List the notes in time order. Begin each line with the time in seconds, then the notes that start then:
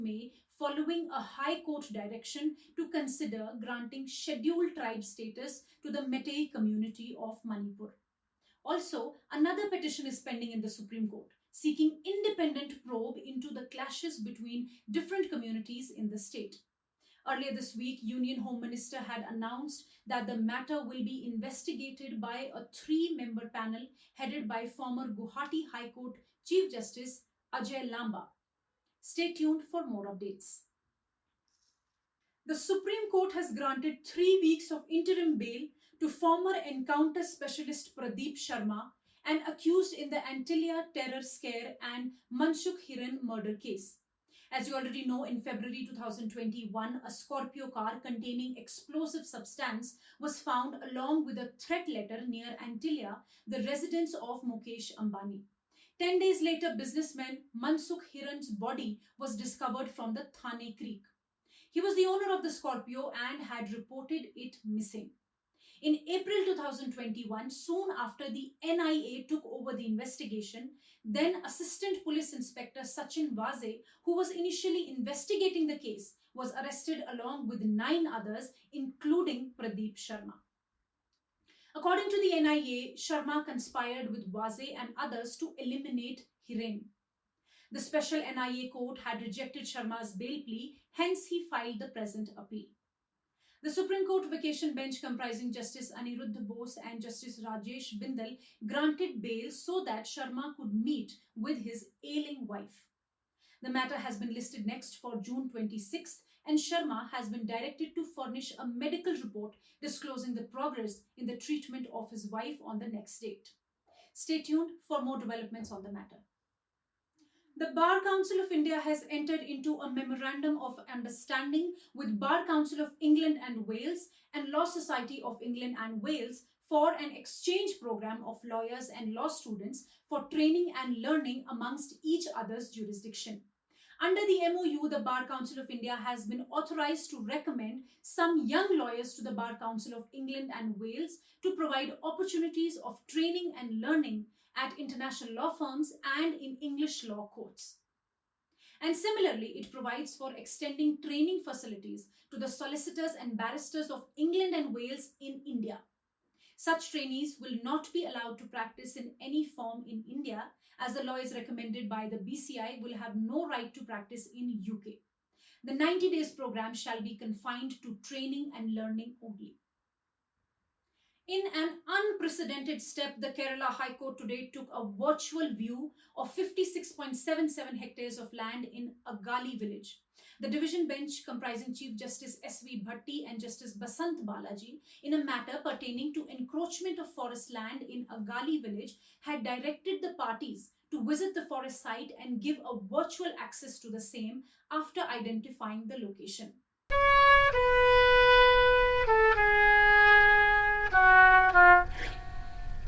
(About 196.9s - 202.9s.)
196.90 C#5
197.52 B4
199.06 A4
199.35 G#4
200.91 F#4
201.53 F4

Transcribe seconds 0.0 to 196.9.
May following a High Court direction to consider granting scheduled tribe status to the Meitei community of Manipur. Also, another petition is pending in the Supreme Court seeking independent probe into the clashes between different communities in the state. Earlier this week, Union Home Minister had announced that the matter will be investigated by a three member panel headed by former Guwahati High Court Chief Justice Ajay Lamba. Stay tuned for more updates. The Supreme Court has granted three weeks of interim bail to former encounter specialist Pradeep Sharma and accused in the Antilia terror scare and Mansukh Hiren murder case. As you already know, in February 2021, a Scorpio car containing explosive substance was found along with a threat letter near Antilia, the residence of Mukesh Ambani. Ten days later, businessman Mansukh Hiren's body was discovered from the Thane Creek. He was the owner of the Scorpio and had reported it missing. In April 2021, soon after the NIA took over the investigation, then Assistant Police Inspector Sachin Vaze, who was initially investigating the case, was arrested along with nine others, including Pradeep Sharma. According to the NIA, Sharma conspired with Vaze and others to eliminate Hiren. The special NIA court had rejected Sharma's bail plea, hence he filed the present appeal. The Supreme Court vacation bench comprising Justice Aniruddha Bose and Justice Rajesh Bindal granted bail so that Sharma could meet with his ailing wife. The matter has been listed next for June 26th and Sharma has been directed to furnish a medical report disclosing the progress in the treatment of his wife on the next date. Stay tuned for more developments on the matter. The Bar Council of India has entered into a memorandum of understanding with Bar Council of England and Wales and Law Society of England and Wales for an exchange program of lawyers and law students for training and learning amongst each other's jurisdiction. Under the MOU, the Bar Council of India has been authorized to recommend some young lawyers to the Bar Council of England and Wales to provide opportunities of training and learning at international law firms and in English law courts. And similarly, it provides for extending training facilities to the solicitors and barristers of England and Wales in India. Such trainees will not be allowed to practice in any form in India, as the law is recommended by the BCI will have no right to practice in UK. The 90 days program shall be confined to training and learning only. In an unprecedented step, the Kerala High Court today took a virtual view of 56.77 hectares of land in Agali village. The division bench, comprising Chief Justice S.V. Bhatti and Justice Basant Balaji, in a matter pertaining to encroachment of forest land in Agali village, had directed the parties to visit the forest site and give a virtual access to the same after identifying the location.